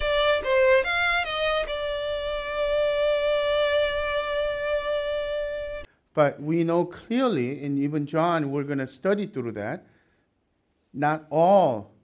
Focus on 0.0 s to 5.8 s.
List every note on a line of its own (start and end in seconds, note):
0.00 0.41 D5
0.44 0.84 C5
0.84 1.24 F5
1.24 1.66 D#5
1.67 5.83 D5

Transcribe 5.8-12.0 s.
But we know clearly, and even John, we're going to study through that, not all